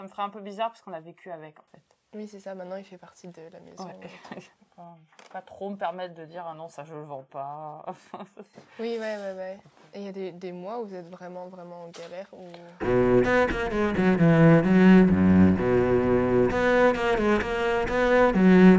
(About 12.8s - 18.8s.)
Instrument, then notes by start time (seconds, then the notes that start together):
cello
12.83 B2
13.24 B3
13.51 A#3
13.71 G#3
13.97 F#3
14.18 E3
14.63 F#3
15.10 F#2
15.58 B2
16.50 B3
16.95 A#3
17.17 G#3
17.41 A#3
17.88 B3
18.34 F#3